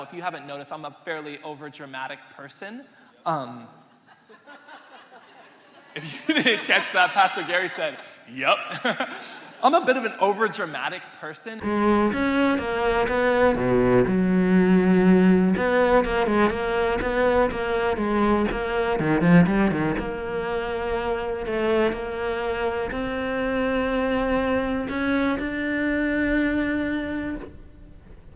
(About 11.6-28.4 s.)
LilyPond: \new Staff \with { instrumentName = "cello" } { \time 4/4 \tempo 4 = 122 gis4 cis'4 ais4 b4 | b,4 fis2. | b4 ais8 gis8 ais4 b4 | ais4 gis4 ais4 dis8 f8 |
g8 dis8 ais2. | a4 ais2 c'4~ | c'2. cis'4 | d'1 | }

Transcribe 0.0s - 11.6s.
If you haven't noticed, I'm a fairly over dramatic person. Um, if you didn't catch that, Pastor Gary said, Yep. I'm a bit of an over dramatic person.